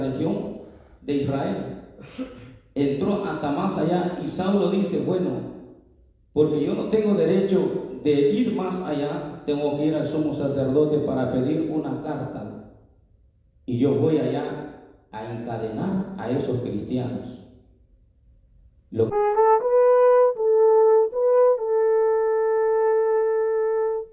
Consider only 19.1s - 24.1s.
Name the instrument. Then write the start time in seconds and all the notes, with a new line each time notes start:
horn
19.10 G#4
19.35 A4
19.60 B4
20.35 A4
21.12 B4
21.58 A4